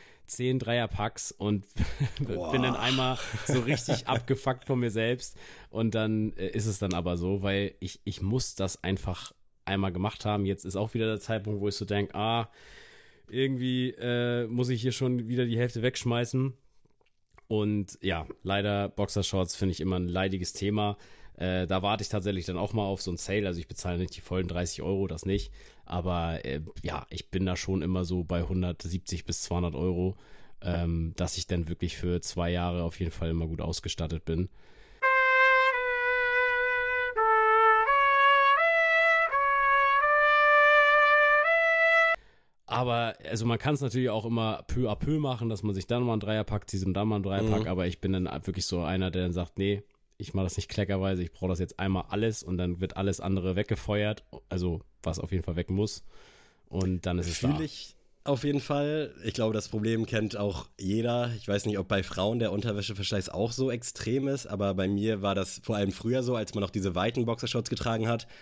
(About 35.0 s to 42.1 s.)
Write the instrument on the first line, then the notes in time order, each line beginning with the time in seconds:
trumpet
35.02 C5
35.71 B4
37.16 A4
37.85 C#5
38.56 E5
39.30 C#5
40.01 D5
41.44 E5